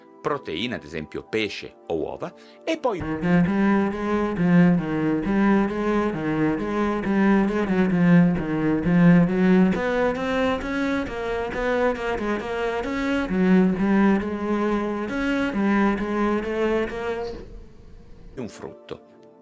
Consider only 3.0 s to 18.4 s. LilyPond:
\new Staff \with { instrumentName = "cello" } { \time 4/4 \tempo 4 = 134 dis8 f8 g4 gis4 f4 | dis4 g4 gis4 dis4 | gis4 g4 gis8 fis8 f4 | dis4 f4 fis4 b4 |
c'4 cis'4 ais4 b4 | ais8 gis8 ais4 cis'4 fis4 | g4 gis2 cis'4 | g4 gis4 a4 ais4 | }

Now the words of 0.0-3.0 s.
proteine, ad esempio pesce o uova, e poi